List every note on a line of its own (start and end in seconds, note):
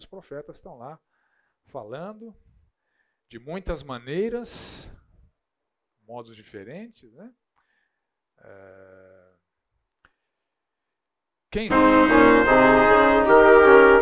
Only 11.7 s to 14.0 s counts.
11.70 12.08 G#2
11.70 12.08 C4
11.70 12.45 D#4
11.70 13.26 C5
12.08 12.47 A#2
12.08 12.45 C#4
12.45 12.86 C3
12.45 13.62 D#4
12.45 13.24 G#4
12.88 13.27 C#3
13.25 14.01 D#3
13.25 14.01 G4
13.25 14.01 A#4
13.63 14.01 C#4